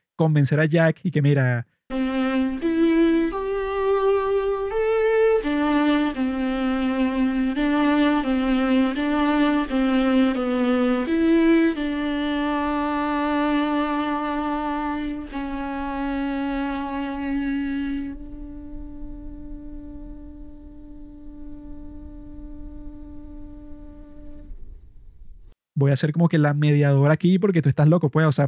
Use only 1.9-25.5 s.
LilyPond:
\new Staff \with { instrumentName = "viola" } { \time 4/4 \tempo 4 = 85 c'4 e'4 g'2 | a'4 d'4 c'2 | d'4 c'4 d'4 c'4 | b4 e'4 d'2~ |
d'2. cis'4~ | cis'2. d'4~ | d'1~ | d'1 | }